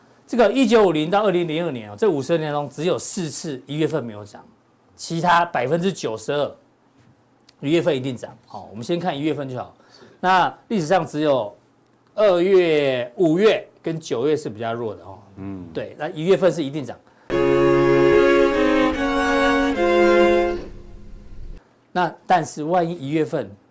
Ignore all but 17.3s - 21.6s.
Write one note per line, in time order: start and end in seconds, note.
17.30 18.12 C#3
17.30 18.52 F4
17.30 18.93 G#4
17.30 18.92 C#5
18.15 18.54 C#4
18.52 18.95 C4
18.52 18.92 D#4
18.93 19.74 A#3
18.93 19.75 C#4
18.93 19.74 C#5
18.93 19.74 F#5
19.74 20.55 G#3
19.74 20.58 F4
19.74 20.55 C5
19.74 20.56 F5